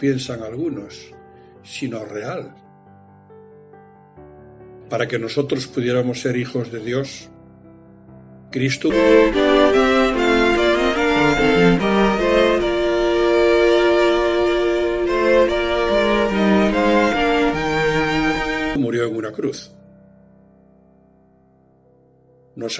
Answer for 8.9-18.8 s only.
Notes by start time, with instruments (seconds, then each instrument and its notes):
8.90 cello A3, viola E4, violin A4 C5
9.32 cello B3, viola D4, violin G4 D5
9.71 viola C4, cello C4, violin E5
10.13 cello A3, violin F4 F5
10.56 cello A#3, viola A#3, violin D5
10.76 viola C4, violin D#5
10.94 viola D4, violin A#4 F5
11.16 cello D3
11.36 cello D#3, viola C4, violin A4
11.56 cello F3
11.79 cello G3, viola G4, violin A#4 D#5
12.17 cello A3, viola F4, violin C5
12.59 cello A#3, violin A#4 D5
15.05 cello A3, violin C5
15.47 cello A#3, violin A#4 D5
15.89 cello G#3
16.29 cello G3, viola D#4, violin D#5
16.70 cello G#3, violin C5 F5
17.13 cello A#3, viola D4, violin A#4
17.53 cello D#3, viola D#4, violin G5
18.36 cello D#4